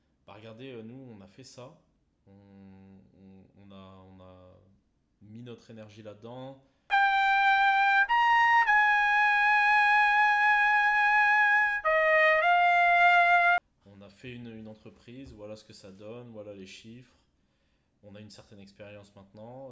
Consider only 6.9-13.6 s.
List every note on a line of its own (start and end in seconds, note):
6.90 8.07 G5
8.08 8.66 A#5
8.66 11.84 G#5
11.84 12.42 D#5
12.42 13.58 F5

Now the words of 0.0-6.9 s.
bah, regardez, nous, on a fait ça, on a, on a mis notre énergie là-dedans,